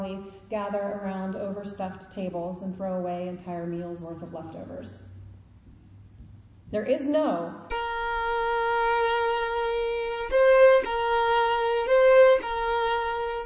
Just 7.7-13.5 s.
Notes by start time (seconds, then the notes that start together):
7.70 A#4
10.30 C5
10.84 A#4
11.86 C5
12.42 A#4